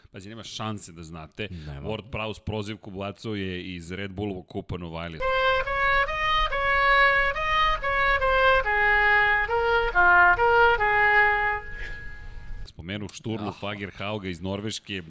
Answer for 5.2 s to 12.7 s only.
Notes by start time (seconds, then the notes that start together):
5.20 C5
5.65 C#5
6.06 D#5
6.50 C#5
7.34 D#5
7.82 C#5
8.20 C5
8.64 G#4
9.48 A#4
9.94 F4
10.37 A#4
10.78 G#4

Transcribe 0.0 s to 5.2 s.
Pazi, nema šanse da znate. Nema. Ward Praus prozivku bacao je iz Red Bullovog kupa Novajlija.